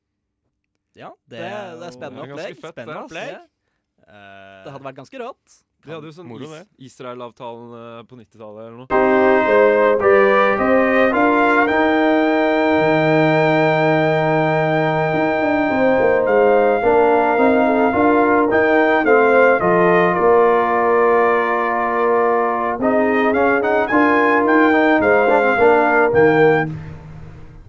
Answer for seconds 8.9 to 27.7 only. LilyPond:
<<
  \new Staff \with { instrumentName = "trumpet" } { \time 4/4 \tempo 4 = 108 c''2 d''4 dis''4 | f''4 g''2.~ | g''1~ | g''4~ g''16 f''2~ f''8.~ |
f''4~ f''16 g''4 f''4 dis''8.~ | dis''16 d''2.~ d''8.~ | d''4 dis''4 f''8 fis''8 gis''4 | g''4 f''2 g''4 | }
  \new Staff \with { instrumentName = "horn" } { \time 4/4 g'4 c''4 b'4 c''4 | ais'1~ | ais'1~ | ais'16 c''2 ais'4. a'16~ |
a'16 ais'2 c''4 a'8.~ | a'16 ais'2.~ ais'8.~ | ais'4 gis'2 ais'4~ | ais'4 c''4 ais'2 | }
  \new Staff \with { instrumentName = "trombone" } { \time 4/4 dis'2 g'2 | f'4 dis'2.~ | dis'1~ | dis'2~ dis'16 d'4 dis'8.~ |
dis'16 f'4 dis'4 c'4 f'8.~ | f'1~ | f'4 dis'4 cis'8 dis'8 f'4~ | f'8 dis'4 d'16 c'16 d'4 ais4 | }
  \new Staff \with { instrumentName = "tuba" } { \time 4/4 c'4 gis4 g4 c'4 | d'4 dis'2 dis4~ | dis2.~ dis16 dis'8 d'16~ | d'16 c'8 ais8 gis4 ais4 c'8.~ |
c'16 d'4 dis'4 a4 f8.~ | f16 ais2.~ ais8.~ | ais4 c'4 cis'4 d'4 | dis'4 gis4 ais4 dis4 | }
>>